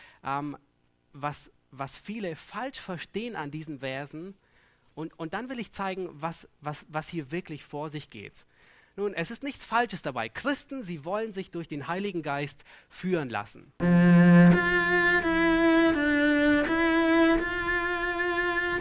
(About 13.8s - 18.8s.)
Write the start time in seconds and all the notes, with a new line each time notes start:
13.80 F3
14.53 F4
15.22 E4
15.94 D4
16.67 E4
17.39 F4